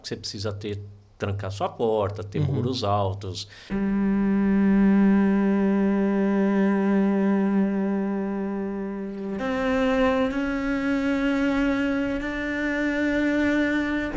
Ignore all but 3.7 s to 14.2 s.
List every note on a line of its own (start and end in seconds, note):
3.70 9.39 G3
9.39 10.31 C4
10.31 12.21 C#4
12.21 14.11 D4